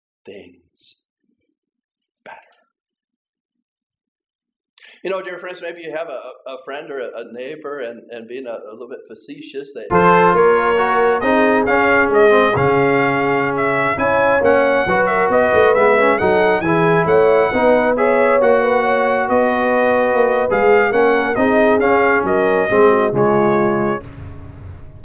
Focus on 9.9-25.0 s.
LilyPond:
<<
  \new Staff \with { instrumentName = "trumpet" } { \time 4/4 \tempo 4 = 136 c''4 cis''2 dis''4 | f''4 dis''4 f''2~ | f''16 e''4 gis''4 fis''4. e''16~ | e''16 dis''4 e''4 fis''4 gis''8.~ |
gis''16 fis''2 e''4 fis''8.~ | fis''4~ fis''16 dis''2~ dis''8. | f''4 fis''4 dis''4 f''4 | dis''2 cis''2 | }
  \new Staff \with { instrumentName = "horn" } { \time 4/4 a'4 ais'2 gis'4~ | gis'1~ | gis'4~ gis'16 cis''2 b'8 ais'16~ | ais'16 b'2 a'4 gis'8.~ |
gis'16 cis''4 b'4 cis''4. b'16~ | b'16 cis''4 b'2~ b'8.~ | b'4 ais'4 gis'2 | ais'4 gis'8 fis'8 f'2 | }
  \new Staff \with { instrumentName = "trombone" } { \time 4/4 f'2 fis'4 dis'4 | cis'4. c'8 cis'2~ | cis'4~ cis'16 e'4 cis'4 fis'8.~ | fis'4~ fis'16 b8 cis'8 dis'4 e'8.~ |
e'4~ e'16 dis'4 gis'4 fis'8.~ | fis'1 | gis'4 cis'4 dis'4 cis'4~ | cis'4 c'4 gis2 | }
  \new Staff \with { instrumentName = "tuba" } { \time 4/4 f4 ais2 c'4 | cis'4 gis4 cis2~ | cis4~ cis16 cis'4 ais4 fis8.~ | fis16 b8 a8 gis4 fis4 e8.~ |
e16 a4 b2 ais8.~ | ais4~ ais16 b2 ais8. | gis4 ais4 c'4 cis'4 | fis4 gis4 cis2 | }
>>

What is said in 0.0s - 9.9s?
things better. You know, dear friends, maybe you have a, a friend or a, neighbor, and, and being a, a, little bit facetious, they,